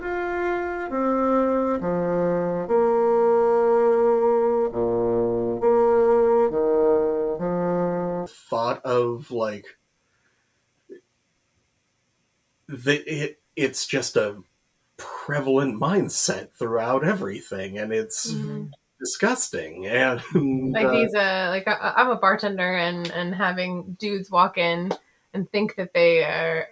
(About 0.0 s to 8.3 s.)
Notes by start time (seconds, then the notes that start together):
0.00 F4
0.90 C4
1.80 F3
2.67 A#3
4.72 A#2
5.60 A#3
6.50 D#3
7.38 F3